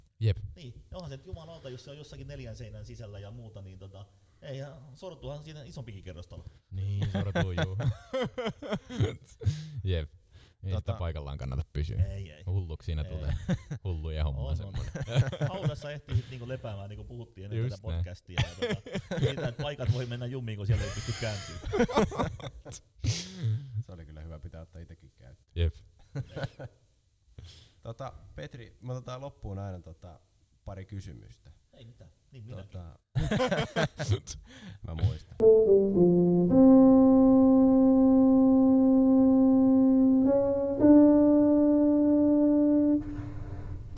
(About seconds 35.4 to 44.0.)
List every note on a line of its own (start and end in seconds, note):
35.40 35.66 A3
35.66 35.93 G3
35.95 36.49 F3
36.49 40.25 C4
40.25 40.79 C#4
40.80 42.96 D4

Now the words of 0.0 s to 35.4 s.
Jep. Niin, onhan se, että jumalauta, jos se on jossakin neljän seinän sisällä ja muuta, niin tota, ei, ja sortuuhan siinä isompikin kerrostalo. Niin, sortuu juu. Jep. Ei Tota- sitä paikallaan kannata pysyä. Ei, ei. Hulluksi siinä Ei. tulee. Hulluja hommaa On, on. semmoinen. Haudassa ehtii sit niinku lepäämään, niin kuin puhuttiin ennen Just tätä näin. podcastia. Ja tota, siitä, että paikat voi mennä jummiin, kun siellä ei pysty kääntyä. Se oli kyllä hyvä pitää ottaa itsekin käyttöön. Jep. Tota, Petri, me otetaan loppuun aina tota, pari kysymystä. Ei mitään, niin minäkin. Tota, mä muistan.